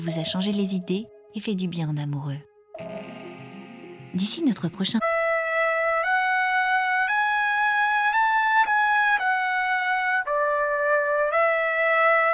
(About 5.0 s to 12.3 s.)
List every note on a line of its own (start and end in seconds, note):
5.00 6.03 E5
6.03 7.08 F#5
7.08 8.12 G#5
8.12 8.65 A5
8.66 9.18 G#5
9.19 10.24 F#5
10.26 11.31 D5
11.31 12.33 E5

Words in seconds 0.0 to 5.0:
vous a changé les idées et fait du bien en amoureux. D'ici notre prochain